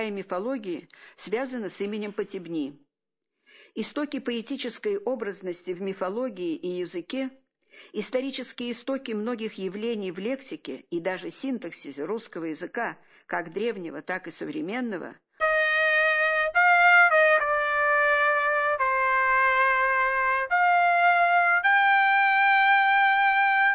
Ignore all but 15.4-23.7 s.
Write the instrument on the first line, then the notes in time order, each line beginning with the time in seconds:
trumpet
15.40 D#5
16.54 F5
17.10 D#5
17.39 D5
18.78 C5
20.49 F5
21.63 G5